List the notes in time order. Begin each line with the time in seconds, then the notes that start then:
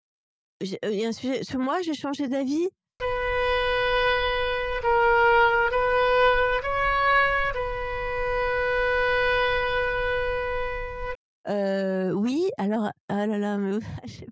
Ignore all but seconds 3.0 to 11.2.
3.00 B4
4.83 A#4
5.71 B4
6.62 C#5
7.54 B4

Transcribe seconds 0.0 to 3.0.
Il y a un sujet. Sur moi, j'ai changé d'avis?